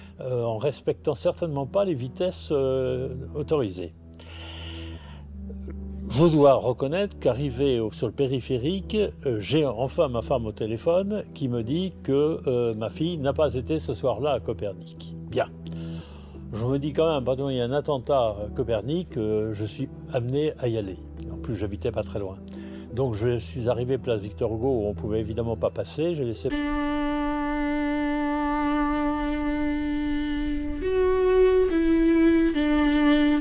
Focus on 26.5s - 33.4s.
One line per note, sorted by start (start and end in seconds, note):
26.50 30.82 D4
30.82 31.69 F#4
31.70 32.54 E4
32.54 33.41 D4